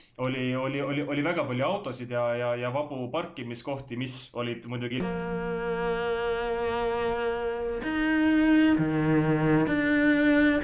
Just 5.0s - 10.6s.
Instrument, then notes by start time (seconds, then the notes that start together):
cello
5.00 A#3
7.83 D#4
8.78 D#3
9.66 D4